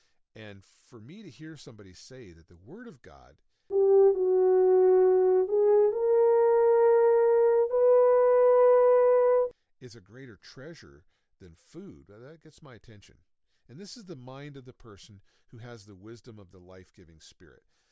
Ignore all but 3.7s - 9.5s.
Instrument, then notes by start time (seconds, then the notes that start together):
horn
3.70 G4
4.14 F#4
5.47 G#4
5.92 A#4
7.70 B4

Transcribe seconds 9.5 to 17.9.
is a greater treasure than food, that gets my attention. And this is the mind of the person who has the wisdom of the life giving Spirit.